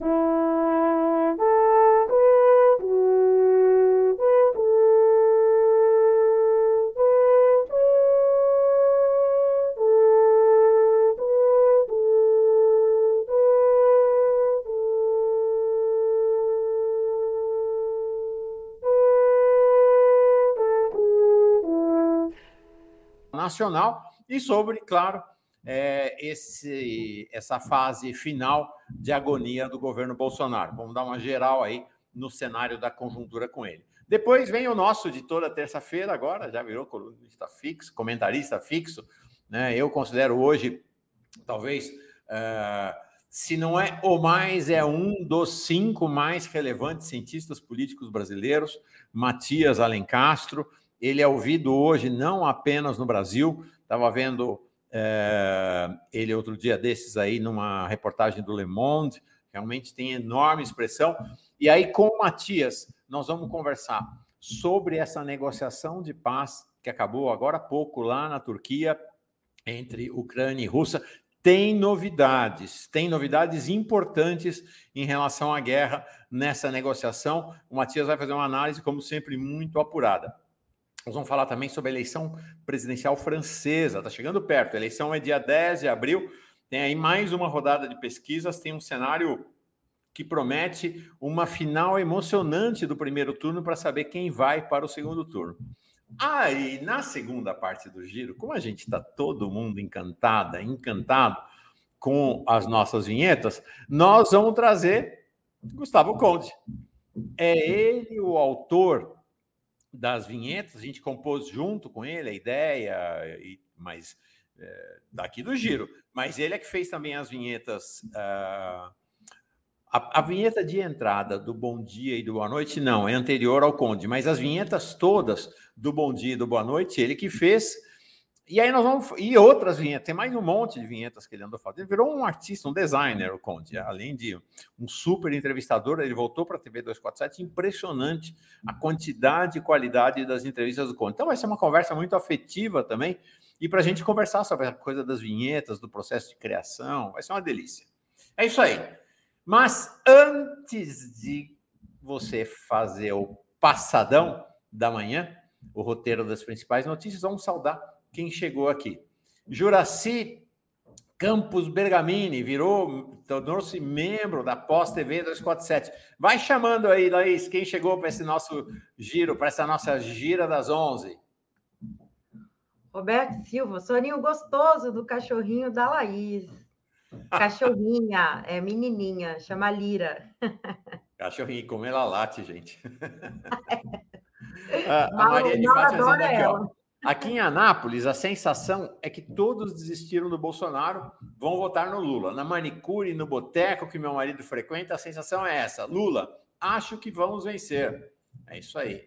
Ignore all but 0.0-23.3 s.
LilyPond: \new Staff \with { instrumentName = "horn" } { \time 4/4 \tempo 4 = 86 e'2 a'4 b'4 | fis'2 b'8 a'4.~ | a'2 b'4 cis''4~ | cis''2 a'2 |
b'4 a'2 b'4~ | b'4 a'2.~ | a'2. b'4~ | b'4. a'8 gis'4 e'4 | }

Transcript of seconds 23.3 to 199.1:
nacional e sobre, claro, é, esse, essa fase final de agonia do governo Bolsonaro. Vamos dar uma geral aí no cenário da conjuntura com ele. Depois vem o nosso de toda terça-feira, agora já virou colunista fixo, comentarista fixo. Né? Eu considero hoje, talvez. Uh, se não é o mais, é um dos cinco mais relevantes cientistas políticos brasileiros, Matias Alencastro. Ele é ouvido hoje não apenas no Brasil, estava vendo é, ele outro dia desses aí numa reportagem do Le Monde, realmente tem enorme expressão. E aí, com o Matias, nós vamos conversar sobre essa negociação de paz que acabou agora há pouco lá na Turquia entre Ucrânia e Rússia tem novidades, tem novidades importantes em relação à guerra nessa negociação. O Matias vai fazer uma análise, como sempre, muito apurada. Nós vamos falar também sobre a eleição presidencial francesa, está chegando perto. A eleição é dia 10 de abril. Tem aí mais uma rodada de pesquisas, tem um cenário que promete uma final emocionante do primeiro turno para saber quem vai para o segundo turno. Aí, ah, na segunda parte do giro, como a gente está todo mundo encantada, encantado com as nossas vinhetas, nós vamos trazer Gustavo Conde. É ele o autor das vinhetas, a gente compôs junto com ele a ideia, mas é, daqui do giro. Mas ele é que fez também as vinhetas. Uh, a, a, vinheta de entrada do Bom Dia e do Boa Noite, não, é anterior ao Conde, mas as vinhetas todas do Bom Dia e do Boa Noite, ele que fez. E aí nós vamos. E outras vinhetas, tem mais um monte de vinhetas que ele andou fazendo. Ele virou um artista, um designer, o Conde. Além de um super entrevistador, ele voltou para a TV 247. Impressionante a quantidade e qualidade das entrevistas do Conde. Então vai ser uma conversa muito afetiva também. E para a gente conversar sobre a coisa das vinhetas, do processo de criação, vai ser uma delícia. É isso aí. Mas antes de você fazer o passadão da manhã, o roteiro das principais notícias, vamos saudar quem chegou aqui. Juraci Campos Bergamini virou, tornou-se membro da Pós TV 247. Vai chamando aí, Laís, quem chegou para esse nosso giro, para essa nossa gira das 11. Roberto Silva, soninho gostoso do cachorrinho da Laís. Cachorrinha, é menininha, chama Lira. Cachorrinha, como ela late, gente. a, a Maria de Fátima aqui, ó. Aqui em Anápolis, a sensação é que todos desistiram do Bolsonaro, vão votar no Lula. Na manicure, no boteco que meu marido frequenta, a sensação é essa: Lula, acho que vamos vencer. É isso aí.